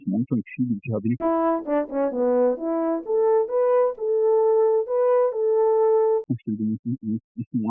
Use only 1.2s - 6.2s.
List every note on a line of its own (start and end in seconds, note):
1.20 1.65 E4
1.65 1.88 D4
1.89 2.11 C#4
2.11 2.57 B3
2.57 3.03 E4
3.05 3.48 A4
3.48 3.94 B4
3.97 4.86 A4
4.86 5.32 B4
5.32 6.23 A4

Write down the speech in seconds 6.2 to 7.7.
construídos muito, muito, isso